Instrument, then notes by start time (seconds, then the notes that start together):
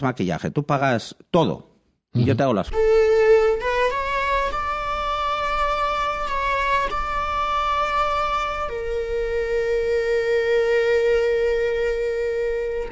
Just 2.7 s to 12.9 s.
viola
2.72 A4
3.60 B4
3.90 C#5
4.51 D5
6.28 C#5
6.90 D5
8.69 A#4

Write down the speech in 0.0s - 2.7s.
maquillaje, tú pagas todo. Y yo te hago las